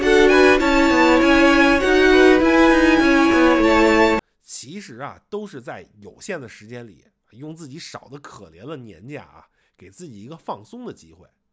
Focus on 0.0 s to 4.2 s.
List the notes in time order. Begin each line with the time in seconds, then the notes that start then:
0.00 D4 F#4 A4 F#5
0.28 B4 G#5
0.59 C#4 E4 C#5 A5
0.90 B3
1.22 C#4 G#5
1.80 D#4 F#4 F#5
2.11 B4
2.39 E4 G#5
2.70 D#4
3.00 C#4 C#5
3.32 B3
3.58 A3 A5